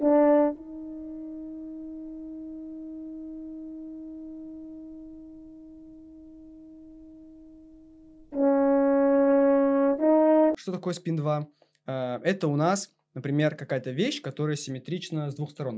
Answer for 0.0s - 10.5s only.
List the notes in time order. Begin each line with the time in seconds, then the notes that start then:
0.00 D4
0.55 D#4
8.32 C#4
9.98 D#4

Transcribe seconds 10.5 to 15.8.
Что такое спин 2? Э, это у нас, например, какая-то вещь, которая симметрична с двух сторон.